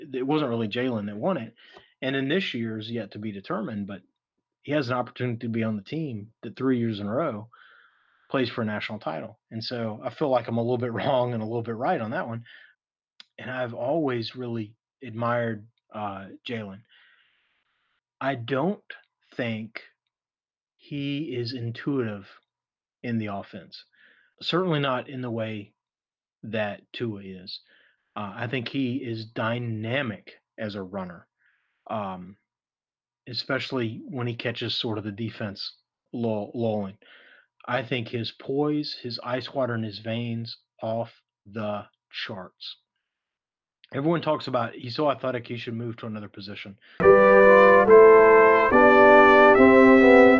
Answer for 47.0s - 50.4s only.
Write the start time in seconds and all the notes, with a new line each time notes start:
47.00 G3 G4 B4 D5
47.44 F4
47.85 A3 E4 A4 C5
48.71 B3 D4 G4 D5
49.54 C4 E5
49.99 B3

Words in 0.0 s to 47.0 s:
It wasn't really Jalen that won it. And then this year is yet to be determined, but he has an opportunity to be on the team that three years in a row plays for a national title. And so I feel like I'm a little bit wrong and a little bit right on that one. And I've always really admired uh, Jalen. I don't think he is intuitive in the offense. Certainly not in the way that Tua is. Uh, I think he is dynamic as a runner, um, especially when he catches sort of the defense lull, lulling. I think his poise, his ice water in his veins, off the charts. Everyone talks about he's so athletic he should move to another position.